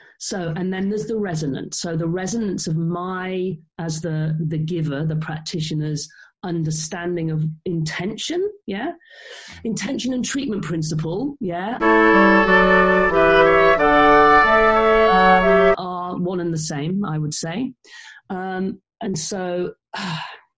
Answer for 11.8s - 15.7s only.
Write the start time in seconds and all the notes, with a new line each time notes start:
11.80 A3 E4 A4 C#5
12.12 G3
12.44 F#3 F#4 D5
13.08 E3 G4 E5
13.14 B4
13.44 C#5
13.76 D3 A4 D5 F#5
14.43 A3 E5
14.74 C#5
15.07 F#3 F#5
15.41 G4 E5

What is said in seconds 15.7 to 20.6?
Are one and the same, I would say. Um, and so